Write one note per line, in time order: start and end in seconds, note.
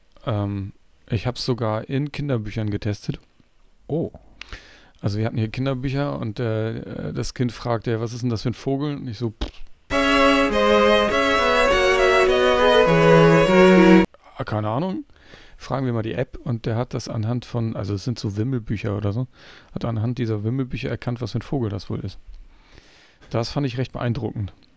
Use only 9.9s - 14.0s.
9.91 10.49 C#4
9.91 11.69 G#4
9.91 10.50 C#5
9.91 10.50 E5
10.49 11.08 G#3
10.49 11.09 C5
10.49 11.10 D#5
11.09 11.38 C#4
11.09 12.58 C#5
11.09 11.70 E5
11.38 11.68 B3
11.69 12.26 A#3
11.69 12.58 F#4
11.69 11.98 F#5
11.98 12.27 E5
12.26 12.86 B3
12.26 12.86 D#5
12.58 12.72 G#4
12.58 13.46 B4
12.72 12.85 A4
12.85 13.45 E3
12.85 13.45 G#4
12.85 14.05 C#5
13.46 14.05 F#3
13.46 13.75 F#4
13.46 14.05 A#4
13.75 14.05 E4